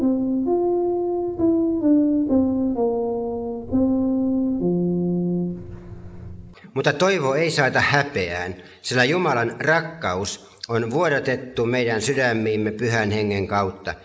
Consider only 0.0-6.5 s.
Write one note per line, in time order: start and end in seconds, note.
0.00 0.45 C4
0.45 1.38 F4
1.38 1.80 E4
1.80 2.27 D4
2.29 2.75 C4
2.75 3.67 A#3
3.71 4.60 C4
4.60 5.52 F3